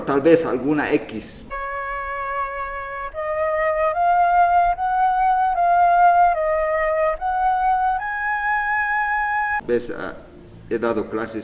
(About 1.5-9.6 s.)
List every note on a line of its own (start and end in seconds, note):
1.50 3.11 C#5
3.13 3.93 D#5
3.93 4.74 F5
4.75 5.55 F#5
5.55 6.34 F5
6.34 7.15 D#5
7.18 7.98 F#5
7.98 9.60 G#5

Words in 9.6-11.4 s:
vez ah, he dado clases